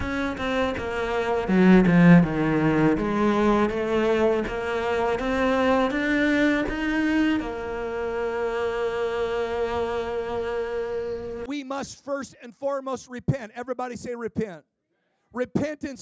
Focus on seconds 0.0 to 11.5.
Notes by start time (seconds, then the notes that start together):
0.00 C#4
0.37 C4
0.77 A#3
1.47 F#3
1.87 F3
2.23 D#3
2.97 G#3
3.69 A3
4.47 A#3
5.19 C4
5.91 D4
6.68 D#4
7.39 A#3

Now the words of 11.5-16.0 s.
we must first and foremost repent. Everybody say repent. Repentance